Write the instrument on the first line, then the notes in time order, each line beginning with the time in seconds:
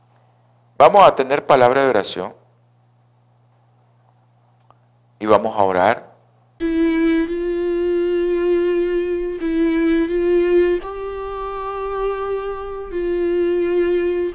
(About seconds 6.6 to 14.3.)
viola
6.60 E4
7.27 F4
9.40 E4
10.08 F4
10.82 G4
12.91 F4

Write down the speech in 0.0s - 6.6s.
Vamos a tener palabra de oración y vamos a orar